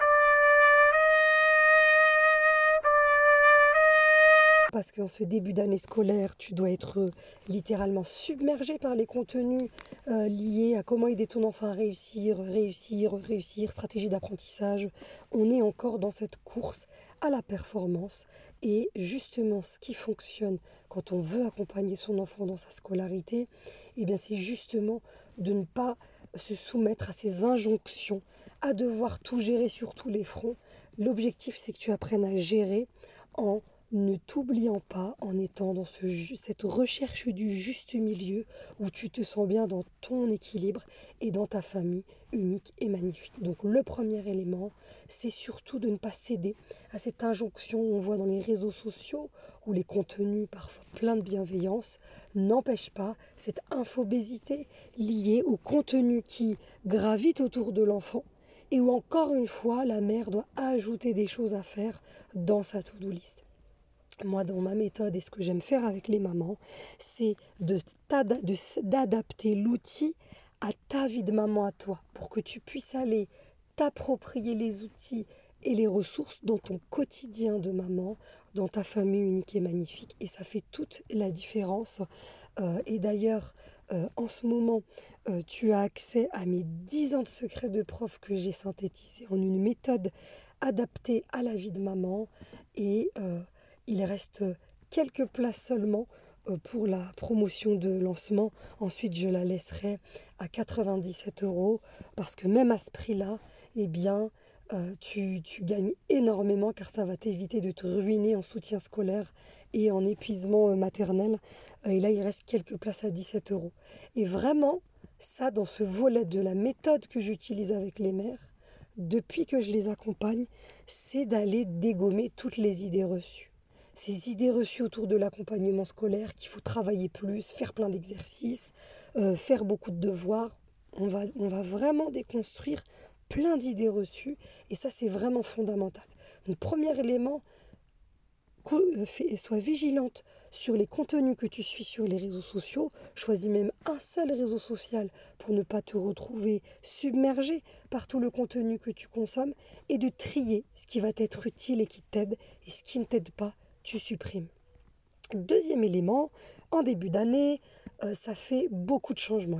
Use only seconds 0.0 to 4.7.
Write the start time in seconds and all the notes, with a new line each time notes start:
0.00 D5
0.92 D#5
2.83 D5
3.73 D#5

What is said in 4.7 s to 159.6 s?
Parce qu'en ce début d'année scolaire, tu dois être euh, littéralement submergé par les contenus euh, liés à comment aider ton enfant à réussir, réussir, réussir, stratégie d'apprentissage. On est encore dans cette course à la performance. Et justement, ce qui fonctionne quand on veut accompagner son enfant dans sa scolarité, eh bien, c'est justement de ne pas se soumettre à ces injonctions, à devoir tout gérer sur tous les fronts. L'objectif, c'est que tu apprennes à gérer en ne t'oubliant pas, en étant dans ce, cette recherche du juste milieu où tu te sens bien dans ton équilibre et dans ta famille unique et magnifique. Donc le premier élément, c'est surtout de ne pas céder à cette injonction on voit dans les réseaux sociaux où les contenus parfois pleins de bienveillance n'empêchent pas cette infobésité liée au contenu qui gravite autour de l'enfant et où encore une fois la mère doit ajouter des choses à faire dans sa to-do list. Moi, dans ma méthode et ce que j'aime faire avec les mamans, c'est d'adapter l'outil à ta vie de maman à toi, pour que tu puisses aller t'approprier les outils et les ressources dans ton quotidien de maman, dans ta famille unique et magnifique. Et ça fait toute la différence. Euh, et d'ailleurs, euh, en ce moment, euh, tu as accès à mes 10 ans de secrets de prof que j'ai synthétisés en une méthode adaptée à la vie de maman. Et il reste quelques places seulement euh, pour la promotion de lancement. Ensuite, je la laisserai à 97 euros parce que même à ce prix-là, eh bien, euh, tu, gagnes énormément car ça va t'éviter de te ruiner en soutien scolaire et en épuisement euh, maternel. et là, il reste quelques places à 17 euros. Et vraiment, ça, dans ce volet de la méthode que j'utilise avec les mères, depuis que je les accompagne, c'est d'aller dégommer toutes les idées reçues ces idées reçues autour de l'accompagnement scolaire, qu'il faut travailler plus, faire plein d'exercices, euh, faire beaucoup de devoirs. On va, on va vraiment déconstruire plein d'idées reçues et ça c'est vraiment fondamental. Donc premier élément, euh, sois vigilante sur les contenus que tu suis sur les réseaux sociaux. Choisis même un seul réseau social pour ne pas te retrouver submergé par tout le contenu que tu consommes et de trier ce qui va t'être utile et qui t'aide et ce qui ne t'aide pas tu supprimes. Deuxième élément, en début d'année, euh, ça fait beaucoup de changements.